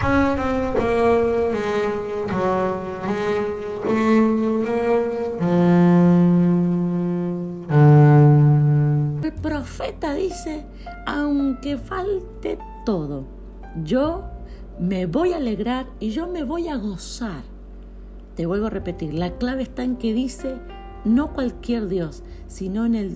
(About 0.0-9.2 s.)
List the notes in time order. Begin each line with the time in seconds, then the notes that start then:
0.01 C#4
0.37 C4
0.79 A#3
1.53 G#3
2.31 F#3
3.06 G#3
3.87 A3
4.64 A#3
5.39 F3
7.70 D3